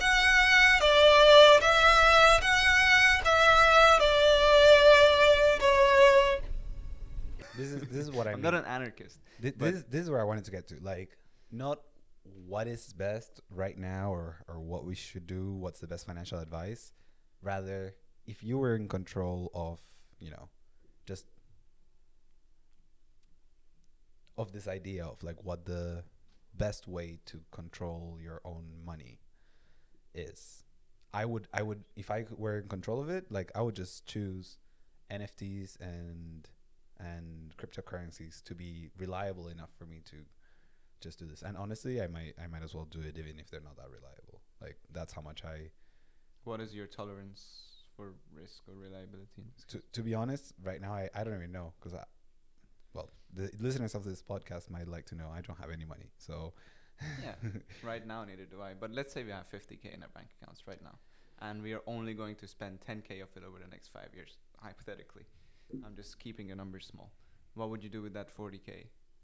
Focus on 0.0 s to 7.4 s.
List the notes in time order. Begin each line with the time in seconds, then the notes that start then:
0.00 F#5
0.80 D5
1.60 E5
2.41 F#5
3.24 E5
3.99 D5
5.60 C#5